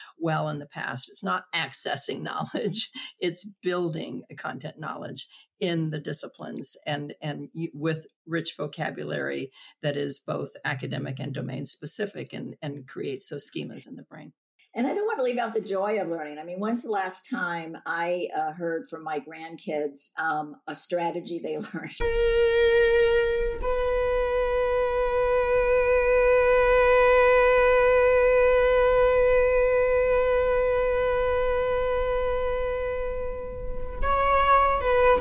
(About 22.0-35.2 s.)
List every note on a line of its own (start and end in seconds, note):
22.00 23.59 A#4
23.61 34.01 B4
34.02 34.80 C#5
34.80 35.20 B4